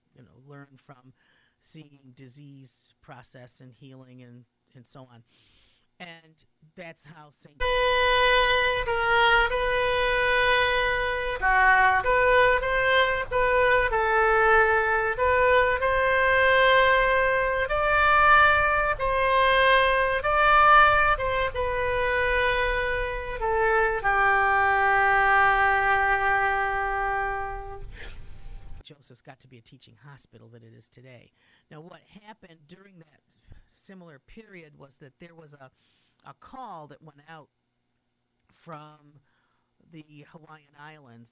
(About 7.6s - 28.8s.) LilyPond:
\new Staff \with { instrumentName = "oboe" } { \time 4/4 \tempo 4 = 95 b'2 ais'4 b'4~ | b'2 fis'4 b'4 | c''4 b'4 a'2 | b'4 c''2. |
d''2 c''2 | d''4. c''8 b'2~ | b'4 a'4 g'2~ | g'1 | }